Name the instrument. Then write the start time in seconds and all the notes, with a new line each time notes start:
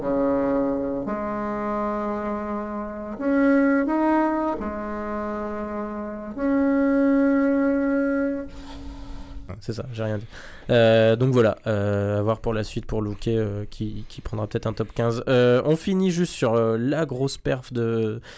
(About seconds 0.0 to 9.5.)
bassoon
0.00 C#3
1.05 G#3
3.18 C#4
3.85 D#4
4.59 G#3
6.34 C#4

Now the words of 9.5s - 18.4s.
c'est ça, j'ai rien dit. Euh, donc voilà, euh, à voir pour la suite pour Luque euh, qui, qui prendra peut-être un top 15. Euh, on finit juste sur la grosse perf de,